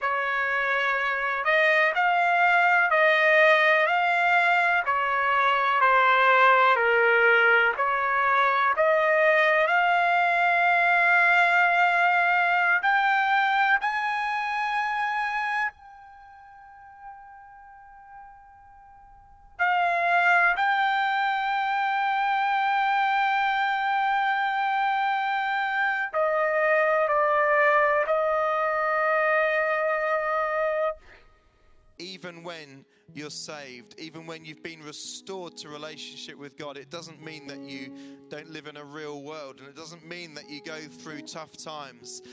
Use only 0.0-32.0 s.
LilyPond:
\new Staff \with { instrumentName = "trumpet" } { \time 4/4 \tempo 4 = 62 cis''4. dis''8 f''4 dis''4 | f''4 cis''4 c''4 ais'4 | cis''4 dis''4 f''2~ | f''4~ f''16 g''4 gis''4.~ gis''16~ |
gis''16 g''2.~ g''8.~ | g''16 f''4 g''2~ g''8.~ | g''2. dis''4 | d''4 dis''2. | }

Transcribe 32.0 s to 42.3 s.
even when you're saved, even when you've been restored to relationship with God, it doesn't mean that you don't live in a real world. And it doesn't mean that you go through tough times.